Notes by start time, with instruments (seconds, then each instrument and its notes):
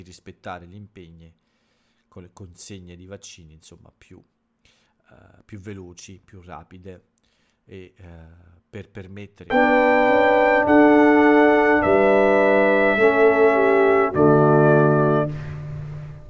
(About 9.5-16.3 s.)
9.50 tuba B3, trombone D4, horn B4, trumpet G5
10.08 tuba C#4
10.66 tuba D4, horn A4, trumpet F#5
11.82 tuba G3, horn B4, trumpet E5
12.96 tuba A3, trombone C#4, horn A4
13.53 horn G4
14.09 tuba D3, trombone A3, horn F#4, trumpet D5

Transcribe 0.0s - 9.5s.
rispettare gli impegni con le consegne di vaccini, insomma, più, uh, più veloci, più rapide e eh, per permettere